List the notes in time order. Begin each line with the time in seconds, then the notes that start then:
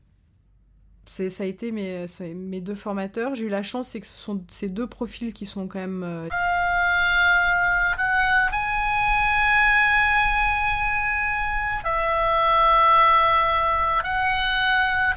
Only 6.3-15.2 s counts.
6.30 F5
7.97 F#5
8.51 G#5
11.84 E5
14.03 F#5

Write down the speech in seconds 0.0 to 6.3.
ça a été mes, mes deux formateurs. J'ai eu la chance, c'est que ce sont ces deux profils qui sont quand même